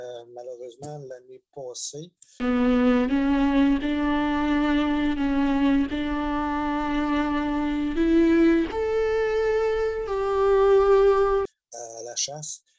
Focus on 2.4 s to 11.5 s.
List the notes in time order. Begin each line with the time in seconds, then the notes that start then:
2.40 B3
3.09 C#4
3.82 D4
5.17 C#4
5.90 D4
7.96 E4
8.71 A4
10.07 G4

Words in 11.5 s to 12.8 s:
à la chasse,